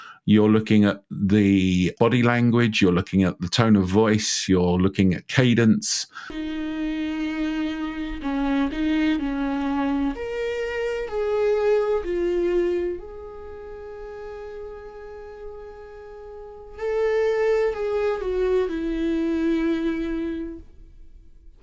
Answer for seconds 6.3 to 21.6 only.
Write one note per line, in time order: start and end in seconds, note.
6.30 8.20 D#4
8.22 8.69 C#4
8.72 9.19 D#4
9.19 10.14 C#4
10.15 11.08 A#4
11.08 12.03 G#4
12.04 12.99 F4
12.99 16.78 G#4
16.78 17.74 A4
17.74 18.21 G#4
18.21 18.68 F#4
18.68 20.59 E4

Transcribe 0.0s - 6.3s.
You're looking at the body language, you're looking at the tone of voice, you're looking at cadence,